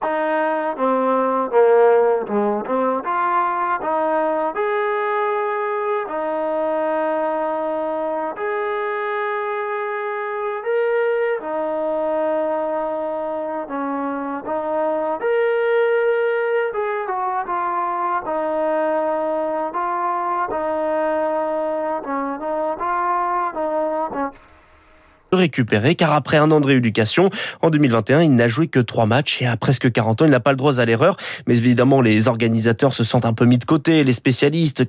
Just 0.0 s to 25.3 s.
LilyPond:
\new Staff \with { instrumentName = "trombone" } { \time 4/4 \tempo 4 = 79 dis'4 c'4 ais4 gis8 c'8 | f'4 dis'4 gis'2 | dis'2. gis'4~ | gis'2 ais'4 dis'4~ |
dis'2 cis'4 dis'4 | ais'2 gis'8 fis'8 f'4 | dis'2 f'4 dis'4~ | dis'4 cis'8 dis'8 f'4 dis'8. cis'16 | }